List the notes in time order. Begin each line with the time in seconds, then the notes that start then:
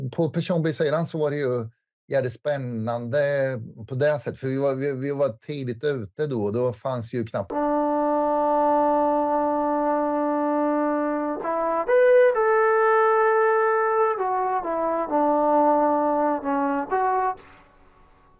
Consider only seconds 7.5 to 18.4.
7.50 D4
11.43 E4
11.87 B4
12.34 A4
14.17 F#4
14.63 E4
15.08 D4
16.42 C#4
16.90 F#4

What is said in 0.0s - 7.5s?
på personbilssidan så var det ju jävligt spännande på det sättet. För vi var, vi, vi var tidigt ute då. Då fanns ju knappt